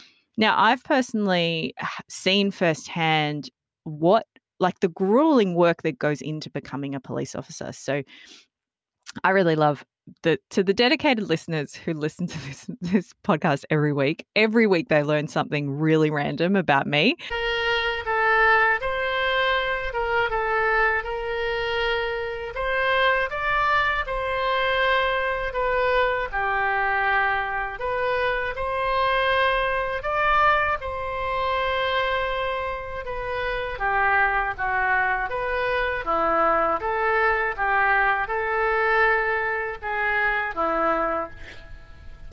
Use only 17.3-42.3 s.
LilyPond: \new Staff \with { instrumentName = "oboe" } { \time 4/4 \tempo 4 = 80 ais'4 a'4 c''4. ais'8 | a'4 ais'2 c''4 | d''4 c''2 b'4 | g'2 b'4 c''4~ |
c''4 d''4 c''2~ | c''4 b'4 g'4 fis'4 | b'4 e'4 a'4 g'4 | a'2 gis'4 e'4 | }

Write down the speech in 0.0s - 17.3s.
Now, I've personally seen firsthand what like the grueling work that goes into becoming a police officer. So I really love the to the dedicated listeners who listen to this this podcast every week, every week they learn something really random about me.